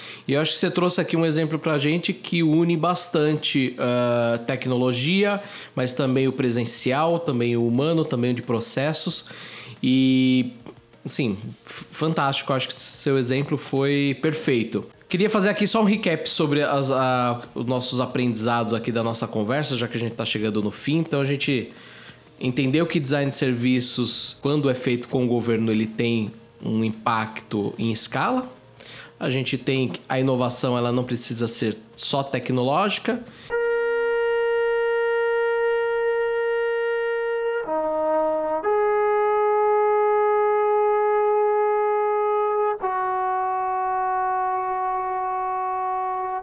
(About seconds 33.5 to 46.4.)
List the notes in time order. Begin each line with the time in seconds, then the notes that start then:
33.50 A#4
37.65 D#4
38.63 G#4
42.81 F#4